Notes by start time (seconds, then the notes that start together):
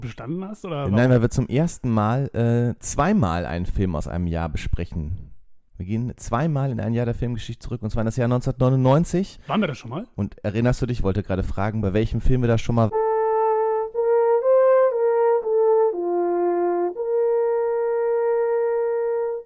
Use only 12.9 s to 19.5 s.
12.91 A4
13.94 A#4
14.41 C5
14.91 A#4
15.42 A4
15.92 F4
16.95 A#4